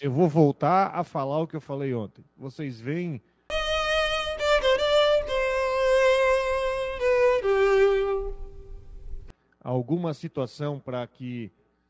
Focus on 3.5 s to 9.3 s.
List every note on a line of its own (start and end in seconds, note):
3.50 4.37 D#5
4.39 4.61 D5
4.61 4.78 C5
4.78 5.21 D5
5.27 6.99 C5
6.99 7.42 B4
7.42 8.28 G4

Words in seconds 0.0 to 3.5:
Eu vou voltar a falar o que eu falei ontem. Vocês veem